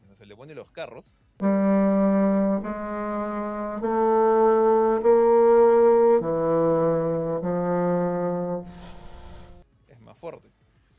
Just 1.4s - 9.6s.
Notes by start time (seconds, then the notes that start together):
1.40 G3
2.62 G#3
3.81 A3
5.02 A#3
6.20 E3
7.42 F3